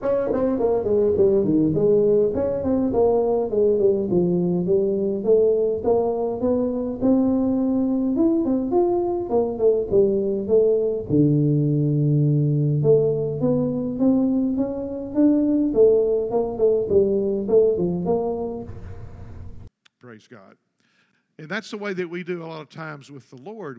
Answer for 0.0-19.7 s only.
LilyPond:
\new Staff \with { instrumentName = "tuba" } { \time 4/4 \tempo 4 = 103 cis'8 c'8 ais8 gis8 g8 dis8 gis4 | cis'8 c'8 ais4 gis8 g8 f4 | g4 a4 ais4 b4 | c'2 e'8 c'8 f'4 |
ais8 a8 g4 a4 d4~ | d2 a4 b4 | c'4 cis'4 d'4 a4 | ais8 a8 g4 a8 f8 ais4 | }